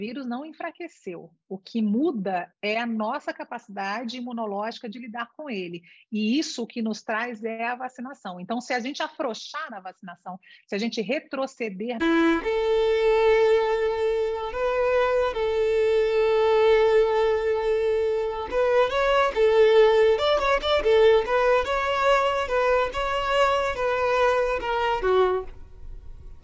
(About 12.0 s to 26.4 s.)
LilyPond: \new Staff \with { instrumentName = "violin" } { \time 4/4 \tempo 4 = 143 e'4 a'2.~ | a'2 b'2 | a'1~ | a'2.~ a'8 b'8~ |
b'8 cis''4 a'2 d''8 | cis''8 d''8 a'4 b'4 cis''4~ | cis''4 b'4 cis''2 | b'2 ais'4 fis'4 | }